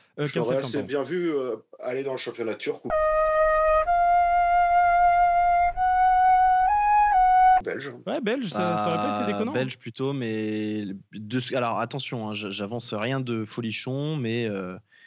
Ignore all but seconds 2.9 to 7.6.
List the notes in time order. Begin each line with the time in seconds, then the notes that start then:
2.90 D#5
3.85 F5
5.73 F#5
6.67 G#5
7.12 F#5